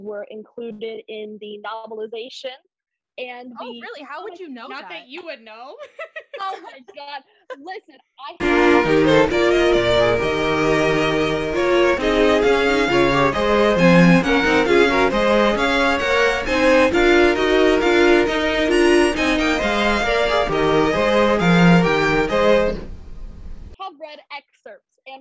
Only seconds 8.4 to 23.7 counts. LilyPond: <<
  \new Staff \with { instrumentName = "violin" } { \time 4/4 \tempo 4 = 134 ais'4. c''8 d''8 dis''8 d''4 | dis''2. cis''4 | dis''4 f''2 dis''4 | gis''4 fis''4 f''4 dis''4 |
f''4 fis''4 gis''4 f''4 | dis''4 f''4 dis''4 ais''4 | gis''8 g''8 f''2 dis''4~ | dis''4 f''4 g''4 dis''4 | }
  \new Staff \with { instrumentName = "violin" } { \time 4/4 f'4 g'8 a'8 ais'2~ | ais'1 | gis'2 cis''4 c''4~ | c''4 ais'4 gis'8 ais'8 c''4 |
cis''2 c''4 ais'4~ | ais'1 | dis''2 d''4 ais'4 | c''4 ais'2 c''4 | }
  \new Staff \with { instrumentName = "viola" } { \time 4/4 d'4 dis'4 f'4. gis'8 | g'2. f'4 | dis'4 cis'8 dis'8 f'8 g'8 gis'4 | c'4 cis'8 dis'8 f'8 fis'8 gis'4~ |
gis'4 ais'4 dis'4 f'4 | fis'4 f'4 dis'4 f'4 | dis'4 c''4 ais'8 gis'8 g'4 | gis'2 g'4 gis'4 | }
  \new Staff \with { instrumentName = "cello" } { \time 4/4 ais4 dis4 ais4 ais,4 | dis2. ais4 | c'4 cis'4 cis4 gis4 | f4 ais8 c'8 cis'4 gis4 |
cis'4 ais4 c'4 d'4 | dis'4 d'4 dis'4 d'4 | c'8 ais8 gis4 ais4 dis4 | gis4 f4 dis4 gis4 | }
>>